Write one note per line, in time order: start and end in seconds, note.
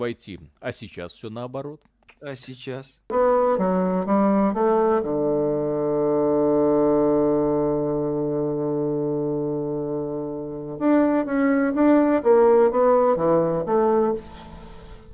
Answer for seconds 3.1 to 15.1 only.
3.10 3.57 B3
3.57 4.05 F#3
4.05 4.53 G3
4.54 5.02 A3
5.03 10.79 D3
10.79 11.25 D4
11.25 11.73 C#4
11.74 12.22 D4
12.23 12.71 A#3
12.71 13.16 B3
13.16 13.64 E3
13.66 14.14 A3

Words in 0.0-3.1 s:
в IT. А сейчас все наоборот. А сейчас?